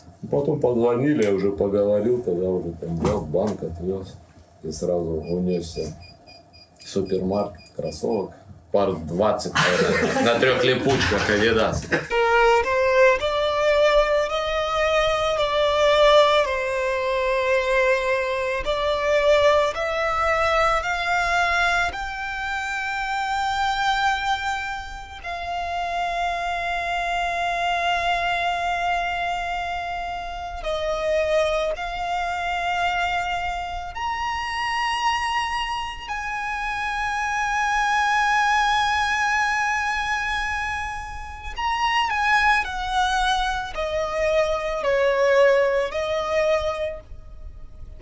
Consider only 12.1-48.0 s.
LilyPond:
\new Staff \with { instrumentName = "violin" } { \time 4/4 \tempo 4 = 55 ais'8 c''8 d''4 dis''4 d''4 | c''2 d''4 e''4 | f''4 g''2. | f''1~ |
f''4 dis''4 f''2 | ais''2 gis''2~ | gis''2. ais''8 gis''8 | fis''4 dis''4 cis''4 dis''4 | }